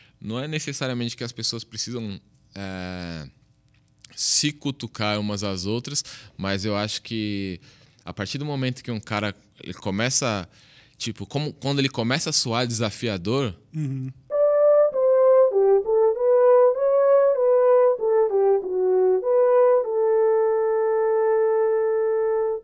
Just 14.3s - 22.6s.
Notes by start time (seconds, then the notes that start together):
14.30 D5
14.92 C5
15.51 G4
15.84 A4
16.15 B4
16.74 C#5
17.35 B4
17.99 A4
18.30 G4
18.62 F#4
19.22 B4
19.84 A4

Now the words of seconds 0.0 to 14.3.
não é necessariamente que as pessoas precisam é, se cutucar umas às outras, mas eu acho que a partir do momento que um cara ele começa. Tipo, como, quando ele começa a soar desafiador, Uhum.